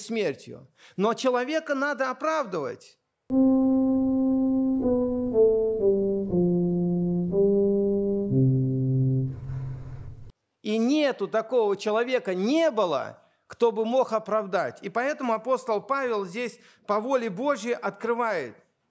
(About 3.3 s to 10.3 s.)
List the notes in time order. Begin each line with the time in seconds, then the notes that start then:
3.30 C4
4.82 B3
5.32 A3
5.79 G3
6.30 F3
7.31 G3
8.29 C3